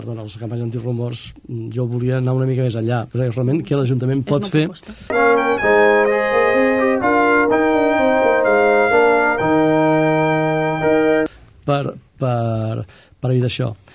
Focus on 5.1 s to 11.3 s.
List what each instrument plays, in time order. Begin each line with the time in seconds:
5.10 tuba A#3, trombone C#4, horn A#4, trumpet F5
5.36 trumpet G5
5.57 tuba G#3, trombone D#4, horn C5, trumpet G#5
6.05 trombone G#4, trumpet D#5
6.32 tuba A#3
6.53 tuba C4
6.78 trombone G4
7.00 tuba D4, trombone F4, horn A#4, trumpet F5
7.50 tuba D#4, trombone D#4, trumpet G5
7.73 tuba D4
7.96 tuba C4, horn C5
8.22 tuba A#3
8.44 tuba G#3, trumpet F5
8.90 tuba A#3, trombone D4, horn A#4
9.37 tuba D#3, trombone D#4, trumpet G5
10.78 tuba D#4, trombone A#4, horn D#5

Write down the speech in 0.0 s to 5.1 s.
perdona, les campanyes antirumors, jo volia anar una mica més enllà, però realment què l'Ajuntament pot fer